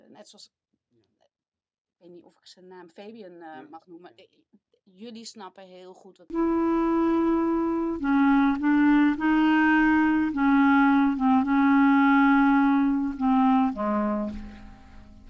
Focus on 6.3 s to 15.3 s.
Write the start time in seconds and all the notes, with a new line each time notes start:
6.30 E4
8.00 C#4
8.58 D4
9.17 D#4
10.32 C#4
11.16 C4
11.42 C#4
13.17 C4
13.72 G#3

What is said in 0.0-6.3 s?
eh, net zoals, Ja. ik weet niet of ik zijn naam Fabian eh, mag noemen. Jullie snappen heel goed wat